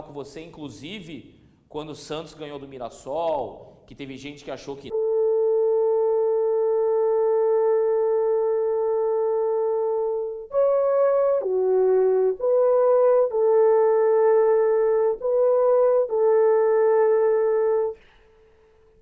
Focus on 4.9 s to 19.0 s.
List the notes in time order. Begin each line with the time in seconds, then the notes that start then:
4.90 A4
10.50 C#5
11.41 F#4
12.39 B4
13.30 A4
15.20 B4
16.09 A4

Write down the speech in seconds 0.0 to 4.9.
com você, inclusive, quando o Santos ganhou do Mirassol, que teve gente que achou que